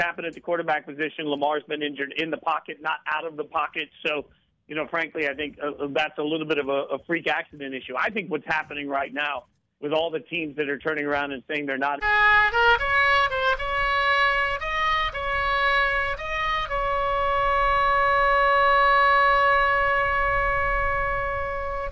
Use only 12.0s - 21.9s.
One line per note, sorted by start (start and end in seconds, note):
12.01 12.52 G#4
12.52 12.78 A#4
12.79 13.29 C#5
13.29 13.56 C5
13.58 14.59 C#5
14.59 15.12 D#5
15.13 16.17 C#5
16.17 16.69 D#5
16.69 21.90 C#5